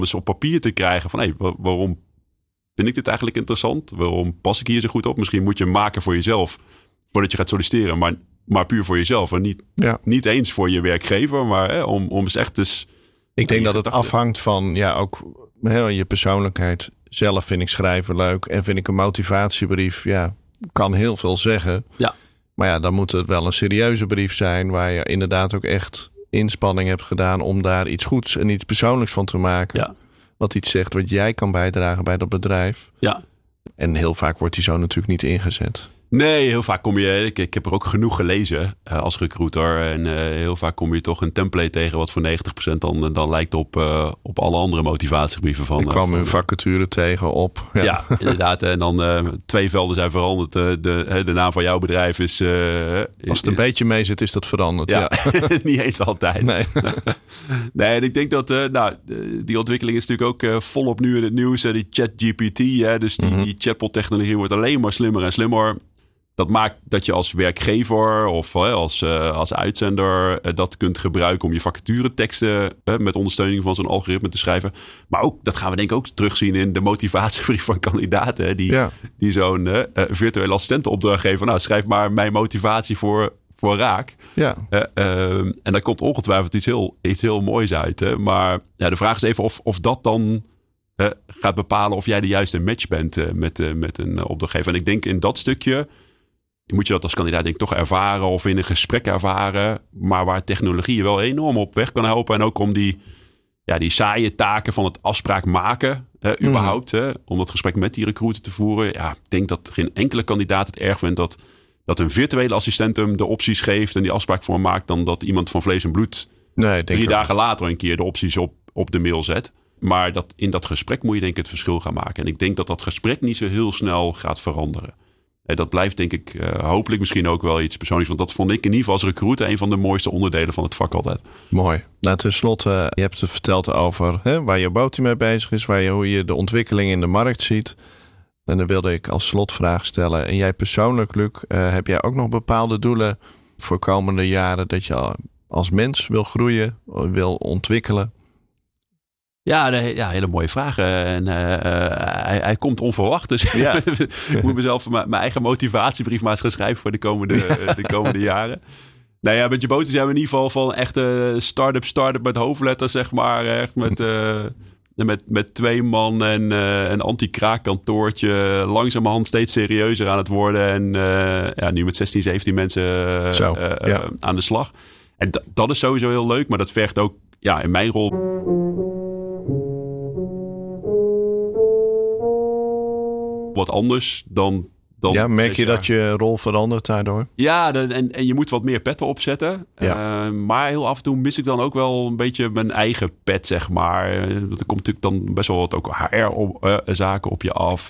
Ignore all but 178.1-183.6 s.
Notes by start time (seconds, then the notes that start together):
178.10 F#3
178.46 F3
178.75 F#3
179.47 C#3
180.15 F#3
180.85 G#3
181.54 A3
182.19 A#3